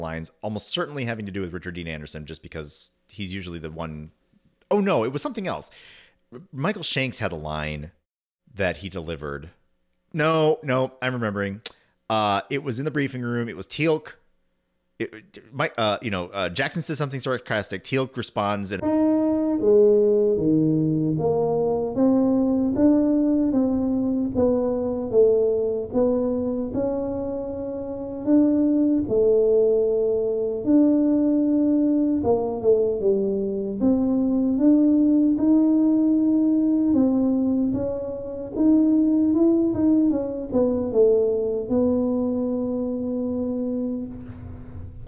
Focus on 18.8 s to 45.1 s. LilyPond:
\new Staff \with { instrumentName = "tuba" } { \time 4/4 \tempo 4 = 76 dis'4 gis4 dis4 ais4 | c'4 d'4 c'4 b4 | a4 b4 cis'2 | d'4 a2 d'4~ |
d'4 ais8 a8 g4 c'4 | d'4 dis'2 c'4 | cis'4 dis'4 e'8 dis'8 cis'8 b8 | a4 b2. | }